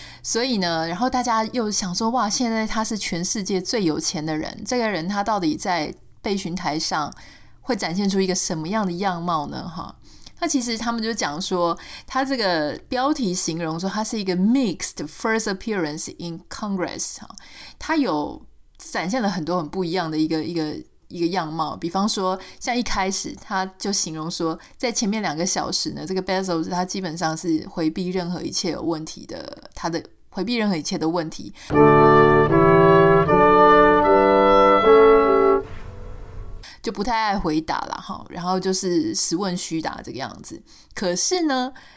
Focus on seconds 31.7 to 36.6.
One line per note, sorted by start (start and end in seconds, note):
31.70 32.47 D3
31.70 32.50 A3
31.70 32.47 F#4
31.70 32.49 D5
32.47 33.25 E3
32.47 33.27 E4
32.47 33.25 G4
32.47 33.26 C#5
33.25 34.04 F#3
33.25 34.83 D4
33.25 34.03 A4
33.25 34.03 D5
34.03 34.82 G3
34.03 34.82 B4
34.03 35.59 E5
34.82 35.61 A3
34.82 35.62 C#4
34.82 35.21 A4
35.24 35.63 G4